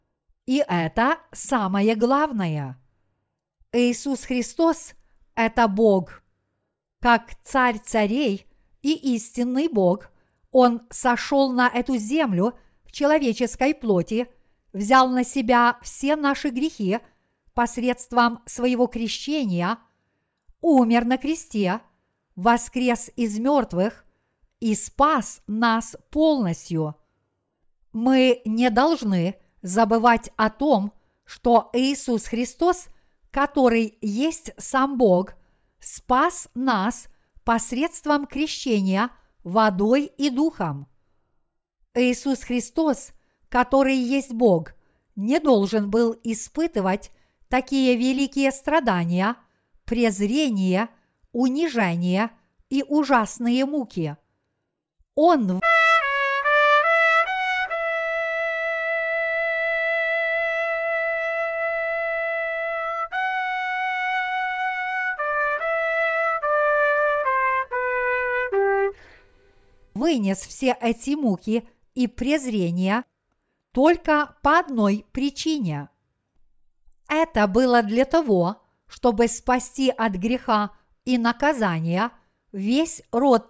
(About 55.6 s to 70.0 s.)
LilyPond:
\new Staff \with { instrumentName = "trumpet" } { \time 4/4 \tempo 4 = 144 e''4 cis''4 d''4 e''4 | fis''4 e''2.~ | e''1~ | e''1~ |
e''2 fis''2~ | fis''2. d''4 | e''2 d''2 | c''4 b'2 g'4 | }